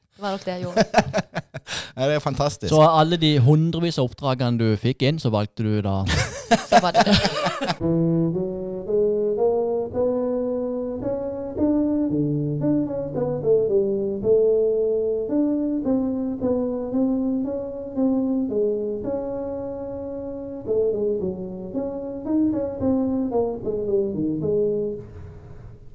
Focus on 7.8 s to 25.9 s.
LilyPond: \new Staff \with { instrumentName = "tuba" } { \time 4/4 \tempo 4 = 112 e4 fis4 gis4 ais4 | b2 cis'4 d'4 | d4 d'8 cis'8 b8 a8 g4 | a2 d'4 c'4 |
b4 c'4 cis'4 c'4 | gis4 cis'2. | a8 gis8 fis4 cis'4 dis'8 cis'8 | c'4 ais8 gis8 g8 dis8 gis4 | }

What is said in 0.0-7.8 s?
Det var nok det jeg gjorde. Ja, det er fantastisk. Så av alle de hundrevis av oppdragene du fikk inn, så valgte du da Så var det det.